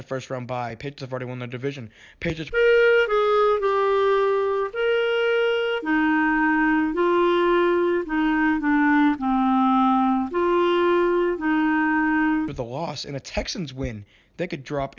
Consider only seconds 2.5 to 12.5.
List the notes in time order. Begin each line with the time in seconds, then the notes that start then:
2.53 A#4
3.07 G#4
3.59 G4
4.73 A#4
5.82 D#4
6.93 F4
8.05 D#4
8.60 D4
9.18 C4
10.30 F4
11.37 D#4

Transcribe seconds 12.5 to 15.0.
with a loss and a Texans win, they could drop